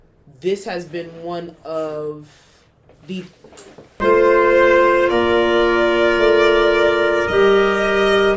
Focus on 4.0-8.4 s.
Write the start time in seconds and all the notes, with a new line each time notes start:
4.00 A3 F4 C5
5.09 A#3 A#4 D5
6.17 A3
7.27 G3 G4 D#5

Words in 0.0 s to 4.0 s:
this has been one of the